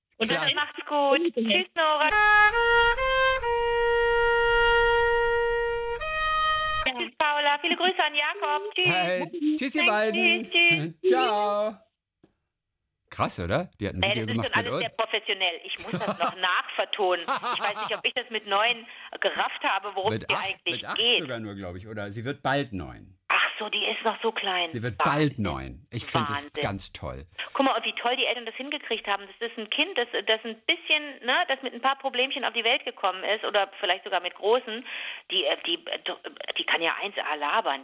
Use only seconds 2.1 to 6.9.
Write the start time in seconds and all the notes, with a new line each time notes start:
2.10 G#4
2.52 A#4
2.96 C5
3.41 A#4
5.99 D#5